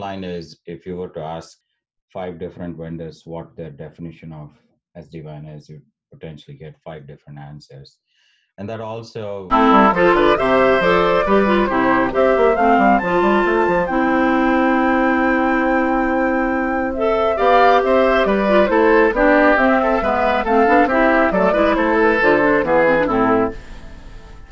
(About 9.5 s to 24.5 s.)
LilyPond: <<
  \new Staff \with { instrumentName = "flute" } { \time 4/4 \tempo 4 = 137 a'4 c''8 d''8 e''4 d''4~ | d''4 c''4 e''4 f''4 | a''2 g''2~ | g''1~ |
g''4 e''4 f''4 e''4 | d''4 c''4 d''4 e''4~ | e''4 f''4 e''4 d''4 | c''8 b'8 c''4 b'4 a'4 | }
  \new Staff \with { instrumentName = "oboe" } { \time 4/4 e'4 a'8 b'8 c''2 | b'4 g'4 c''2~ | c''1~ | c''1~ |
c''2 d''4 c''4 | b'4 a'4 g'4. a'8 | b'4 a'4 g'4 a'8 b'8 | a'2 gis'4 e'4 | }
  \new Staff \with { instrumentName = "clarinet" } { \time 4/4 c'4 f'4 g'4 a'4 | g'8 f'8 e'4 g'4 c'4 | f'2 e'2~ | e'1~ |
e'4 a'4 g'2~ | g'8 f'8 e'4 d'4 c'4 | b4 c'8 d'8 e'4 a8 e'8~ | e'4 f'8 d'8 b8 c'16 d'16 c'4 | }
  \new Staff \with { instrumentName = "bassoon" } { \time 4/4 a8 g8 f8 d8 c4 f4 | g4 c4 c'8 ais8 a8 g8 | f8 g8 a8 f8 c'2~ | c'1~ |
c'2 b4 c'4 | g4 a4 b4 c'4 | gis4 a8 b8 c'4 fis8 gis8 | a4 d4 e4 a,4 | }
>>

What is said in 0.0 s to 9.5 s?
line is if you were to ask five different vendors what their definition of SD-WAN is, you potentially get five different answers. And that also